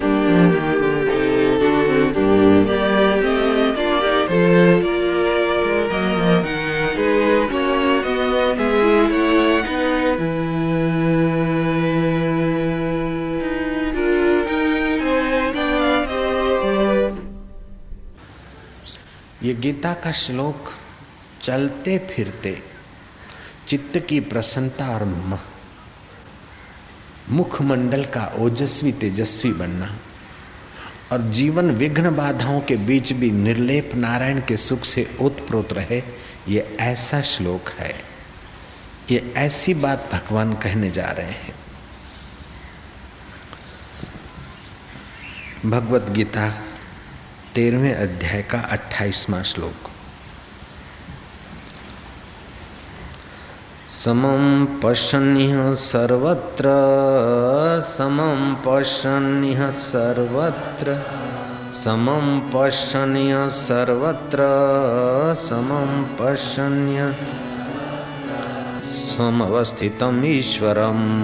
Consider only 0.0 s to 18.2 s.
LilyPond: <<
  \new Staff \with { instrumentName = "violin" } { \time 4/4 \tempo 4 = 112 g'2 a'2 | g'4 d''4 dis''4 d''4 | c''4 d''2 dis''4 | fis''4 b'4 cis''4 dis''4 |
e''4 fis''2 gis''4~ | gis''1~ | gis''2. g''4 | gis''4 g''8 f''8 dis''4 d''4 | }
  \new Staff \with { instrumentName = "violin" } { \time 4/4 d'4 g'2 fis'4 | d'4 g'2 f'8 g'8 | a'4 ais'2.~ | ais'4 gis'4 fis'2 |
gis'4 cis''4 b'2~ | b'1~ | b'2 ais'2 | c''4 d''4 c''4. b'8 | }
  \new Staff \with { instrumentName = "viola" } { \time 4/4 ais2 dis'4 d'8 c'8 | ais2 c'4 d'8 dis'8 | f'2. ais4 | dis'2 cis'4 b4~ |
b8 e'4. dis'4 e'4~ | e'1~ | e'2 f'4 dis'4~ | dis'4 d'4 g'2 | }
  \new Staff \with { instrumentName = "cello" } { \time 4/4 g8 f8 dis8 d8 c4 d4 | g,4 g4 a4 ais4 | f4 ais4. gis8 fis8 f8 | dis4 gis4 ais4 b4 |
gis4 a4 b4 e4~ | e1~ | e4 dis'4 d'4 dis'4 | c'4 b4 c'4 g4 | }
>>